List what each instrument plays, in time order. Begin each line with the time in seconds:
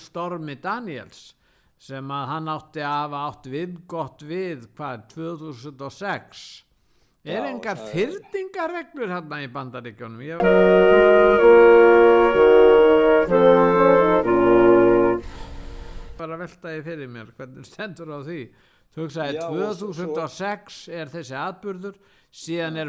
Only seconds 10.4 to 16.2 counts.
10.40 bassoon F#3, horn F#4, clarinet A#4, flute D#5
10.90 bassoon G#3
11.37 bassoon A#3, horn F4, flute C#5
12.31 bassoon D#3, horn F#4
12.79 horn D#4
13.27 bassoon F3, horn C4, clarinet A4, flute C5
13.74 horn C#4
13.99 horn D#4
14.22 bassoon A#2, horn C#4, clarinet F4, flute A#4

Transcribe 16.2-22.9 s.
var að velta því fyrir mér hvernig stendur á því Þú hugsaði 2006 er þessi atbyrður, síðan er